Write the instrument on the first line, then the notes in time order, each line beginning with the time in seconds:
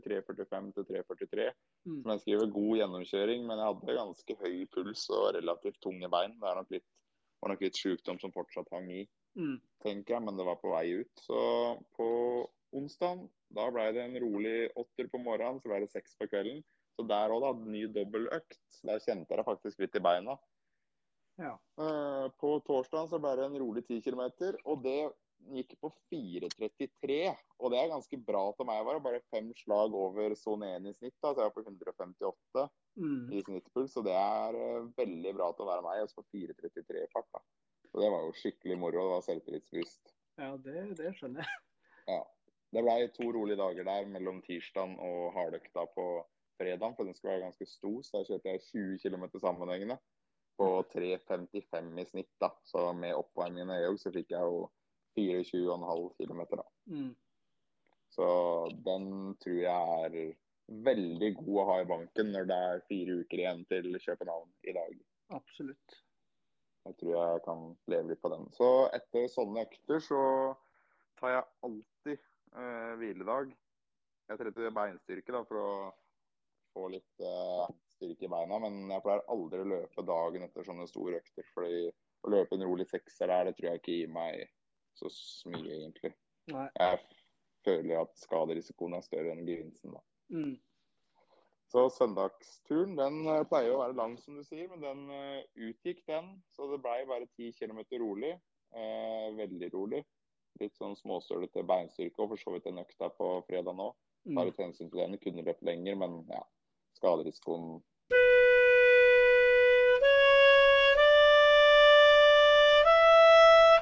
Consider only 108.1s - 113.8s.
clarinet
108.11 B4
110.01 C#5
110.96 D5
112.84 E5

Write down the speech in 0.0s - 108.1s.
3.45 til 3.43. Mm. Som jeg skriver, god gjennomkjøring, men jeg hadde ganske høy puls og relativt tunge bein. Det er nok litt, var nok litt sykdom som fortsatt hang i, Mm. tenker jeg, men det var på vei ut. Så på onsdag, da ble det en rolig åtter på morgenen, så ble det seks på kvelden. Så der òg, da. Ny dobbeltøkt. Der kjente jeg det faktisk litt i beina. Ja. Eh, På torsdag så ble det en rolig 10 km, og det gikk på 4.33. Og det er ganske bra til meg. Var det bare fem slag over sone 1 i snitt, da, så jeg var på 158 Mm. i snittpuls. Så det er eh, veldig bra til å være meg, også på 4.33 i fart. da. Så det var jo skikkelig moro. Det var selvtillitsbevisst. Ja, det, det skjønner jeg. Ja. Det ble to rolige dager der mellom tirsdagen og hardøkta på fredagen, for den skulle være ganske stor. Så da kjørte jeg 20 km sammenhengende på 3.55 i snitt. da. Så med oppvarmingen av EOG så fikk jeg jo 24,5 km. da. Mm. Så den tror jeg er veldig god å ha i banken når det er fire uker igjen til København i dag. Absolutt. Jeg tror jeg kan leve litt på den. Så etter sånne økter så tar jeg alltid eh, hviledag. Jeg trente beinstyrke da, for å få litt eh, styrke i beina, men jeg pleier aldri å løpe dagen etter sånne store økter. fordi å løpe en rolig sekser her, det tror jeg ikke gir meg så mye, egentlig. Nei. Jeg føler at skaderisikoen er større enn gevinsten. da. Mm. Så søndagsturen den eh, pleier å være lang, som du sier, men den eh, utgikk, den. Så det blei bare 10 km rolig. Eh, veldig rolig. Litt sånn småstølete beinstyrke, og for så vidt en økta på fredag nå. Tar et hensyn til det. den. Kunne løpt lenger, men ja, skaderisikoen